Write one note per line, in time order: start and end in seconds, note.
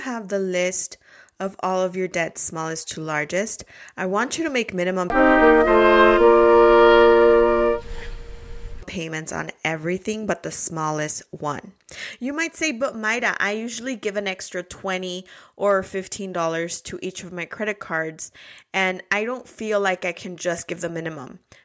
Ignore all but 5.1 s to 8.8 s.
5.10 5.39 C4
5.10 5.63 D#4
5.10 5.64 G4
5.10 6.20 D#5
5.39 5.66 A#3
5.63 6.17 A3
5.63 7.77 F4
5.63 6.19 C5
6.17 7.78 A#3
6.17 7.83 A#4
6.17 7.81 D5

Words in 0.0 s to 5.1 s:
have the list of all of your debts, smallest to largest, I want you to make minimum